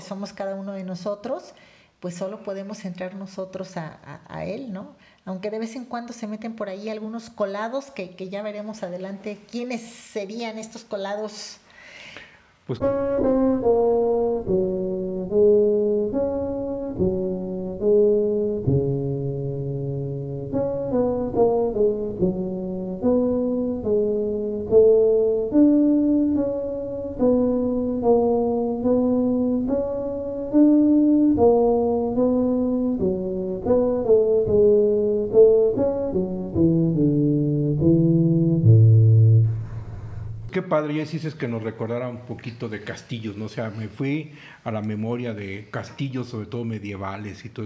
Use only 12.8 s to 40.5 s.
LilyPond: \new Staff \with { instrumentName = "tuba" } { \time 4/4 \tempo 4 = 72 cis'8 c'8 ais4 fis4 gis4 | cis'4 fis4 gis4 cis4~ | cis4~ cis16 cis'8 b8 ais8 gis8 fis8.~ | fis16 b4 gis4 a4 d'8.~ |
d'16 cis'4 b4 ais4 b8.~ | b16 cis'4 d'4 ais4 b8.~ | b16 fis8. b8 a8 gis4 a8 cis'8 | fis8 e8 d4 e4 a,4 | }